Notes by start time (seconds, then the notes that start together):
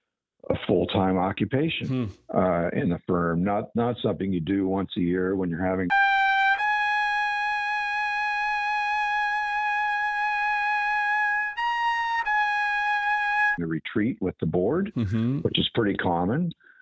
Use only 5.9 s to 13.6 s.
5.90 G5
6.57 G#5
11.56 A#5
12.25 G#5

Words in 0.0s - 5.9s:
a full-time occupation Hmm. uh, in the firm, not not something you do once a year when you're having